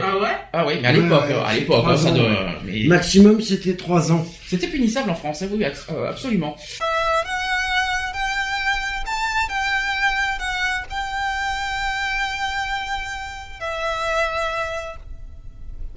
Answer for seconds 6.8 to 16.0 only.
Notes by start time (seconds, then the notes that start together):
6.80 E5
7.24 F#5
8.13 G5
9.05 A5
9.48 G5
10.38 F#5
10.90 G5
13.60 E5